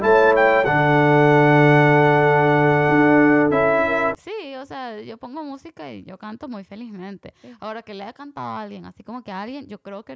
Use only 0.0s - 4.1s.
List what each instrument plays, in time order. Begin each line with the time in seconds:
0.00 tuba A3, trombone E4, horn C#5, trumpet A5
0.36 trumpet G5
0.64 tuba D3, trombone D4, horn A4, trumpet F#5
2.88 tuba D4
3.50 tuba C#4, trombone E4, trumpet E5
3.86 horn A#4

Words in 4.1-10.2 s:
Sí, o sea, yo pongo música y yo canto muy felizmente. Sí. Ahora que le he cantado a alguien, así como que a alguien, yo creo que